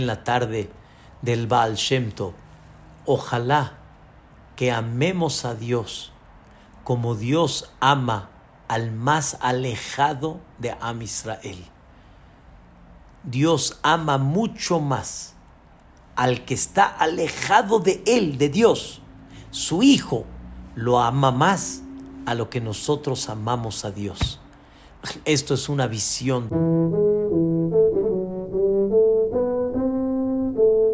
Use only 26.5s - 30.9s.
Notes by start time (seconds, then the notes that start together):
26.50 E3
26.91 G#3
27.30 E3
27.71 A3
27.94 G3
28.02 A3
28.10 F#3
28.52 G3
28.90 A3
29.32 B3
29.73 C4
30.56 A3